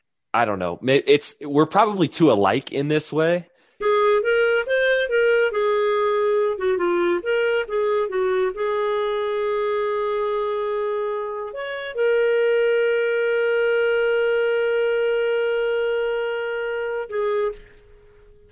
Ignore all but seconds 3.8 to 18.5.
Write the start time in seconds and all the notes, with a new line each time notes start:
3.80 G#4
4.22 A#4
4.66 C5
5.09 A#4
5.51 G#4
6.58 F#4
6.77 F4
7.22 A#4
7.68 G#4
8.08 F#4
8.54 G#4
11.53 C#5
11.94 A#4
17.09 G#4